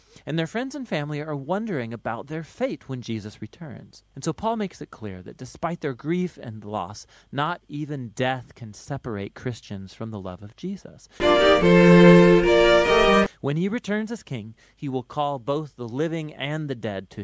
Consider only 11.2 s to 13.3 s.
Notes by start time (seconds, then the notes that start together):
11.20 A#3 D4 F4 D5
11.39 D#4 G4
11.60 F3 F4 A4 C5
12.42 A#3 A#4 D5
12.84 A3 G4 D#5
13.07 G3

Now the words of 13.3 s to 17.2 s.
When he returns as king, he will call both the living and the dead to